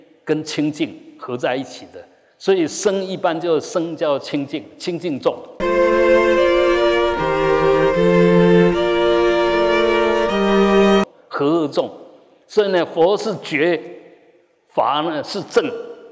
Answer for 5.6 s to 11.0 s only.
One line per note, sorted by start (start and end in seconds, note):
5.60 6.37 A3
5.60 7.16 F4
5.60 6.37 C5
5.60 6.77 C5
6.37 7.15 A#3
6.37 7.15 D5
6.77 7.94 A#4
7.17 7.94 D#3
7.17 7.93 G4
7.17 8.74 C5
7.93 8.72 F3
7.93 10.27 F4
7.93 8.72 A4
8.72 9.51 A#3
8.72 11.04 A#4
8.72 10.29 D5
9.51 10.29 A3
10.29 11.04 G3
10.29 11.04 G4
10.29 11.04 D#5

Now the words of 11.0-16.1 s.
和合重。所以呢，佛是觉，法呢是正，